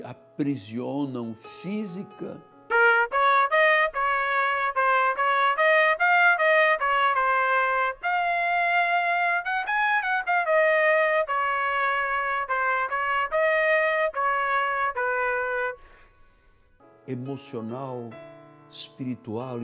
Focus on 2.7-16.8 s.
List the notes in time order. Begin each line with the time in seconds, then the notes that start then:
2.70 A#4
3.11 C#5
3.50 D#5
3.94 C#5
4.75 C5
5.16 C#5
5.57 D#5
5.99 F5
6.37 D#5
6.79 C#5
7.15 C5
8.02 F5
9.45 F#5
9.66 G#5
10.02 F#5
10.26 F5
10.45 D#5
11.27 C#5
12.48 C5
12.89 C#5
13.31 D#5
14.13 C#5
14.95 B4